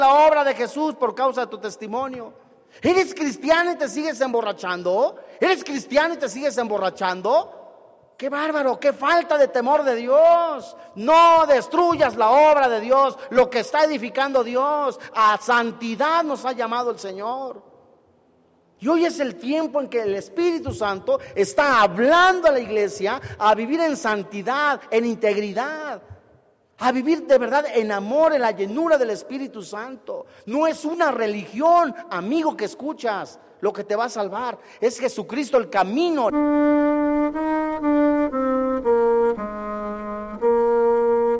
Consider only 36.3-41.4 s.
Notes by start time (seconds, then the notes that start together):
36.30 D4
37.33 D#4
37.81 D4
38.30 C4
38.83 A#3
39.36 G#3
40.40 A#3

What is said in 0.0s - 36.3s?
la obra de Jesús por causa de tu testimonio. ¿Eres cristiano y te sigues emborrachando? ¿Eres cristiano y te sigues emborrachando? Qué bárbaro, qué falta de temor de Dios. No destruyas la obra de Dios, lo que está edificando Dios. A santidad nos ha llamado el Señor. Y hoy es el tiempo en que el Espíritu Santo está hablando a la iglesia a vivir en santidad, en integridad, a vivir de verdad en amor, en la llenura del Espíritu Santo. No es una religión, amigo que escuchas, lo que te va a salvar. Es Jesucristo el camino,